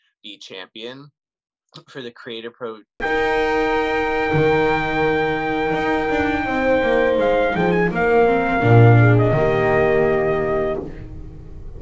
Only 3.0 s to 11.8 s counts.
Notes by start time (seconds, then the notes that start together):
3.00 D#4 A#4 G5
4.33 D#3
5.72 D#4
6.09 D4
6.45 C4 C5
6.82 A#3
7.18 G#3 F5
7.54 F3 G#4 G5
7.71 G#5
7.91 A#3 A#4 F5
8.25 C4
8.60 A#2 D4
8.99 G#4
9.18 D#5
9.31 D#3 A#3 G4